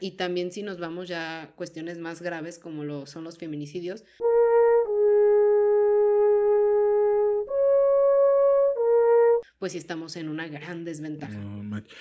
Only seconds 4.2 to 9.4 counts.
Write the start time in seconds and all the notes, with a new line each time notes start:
4.20 A#4
4.85 G#4
7.47 C#5
8.75 A#4